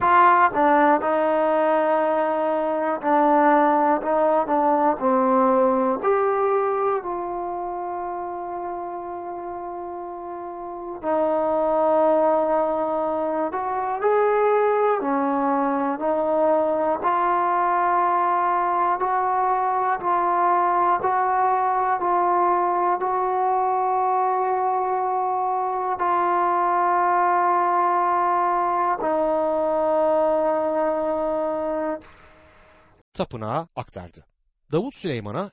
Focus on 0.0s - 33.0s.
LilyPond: \new Staff \with { instrumentName = "trombone" } { \time 4/4 \tempo 4 = 60 f'8 d'8 dis'2 d'4 | dis'8 d'8 c'4 g'4 f'4~ | f'2. dis'4~ | dis'4. fis'8 gis'4 cis'4 |
dis'4 f'2 fis'4 | f'4 fis'4 f'4 fis'4~ | fis'2 f'2~ | f'4 dis'2. | }